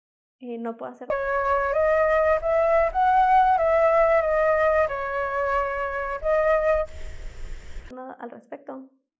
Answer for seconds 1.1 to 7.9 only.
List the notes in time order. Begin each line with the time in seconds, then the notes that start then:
1.10 C#5
1.73 D#5
2.41 E5
2.92 F#5
3.57 E5
4.21 D#5
4.88 C#5
6.21 D#5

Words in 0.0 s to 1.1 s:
eh, no puedo hacer